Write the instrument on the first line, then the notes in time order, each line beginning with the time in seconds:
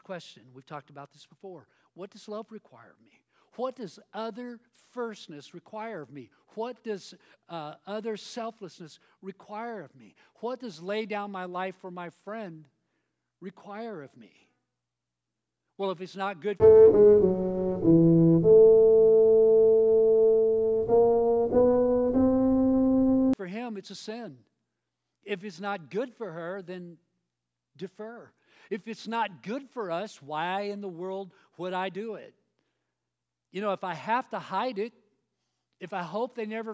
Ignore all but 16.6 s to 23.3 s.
tuba
16.60 A3
16.92 G#3
17.20 F#3
17.83 E3
18.42 A3
20.88 A#3
21.51 B3
22.13 C4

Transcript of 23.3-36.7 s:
for him, it's a sin. If it's not good for her, then defer. If it's not good for us, why in the world would I do it? You know, if I have to hide it, if I hope they never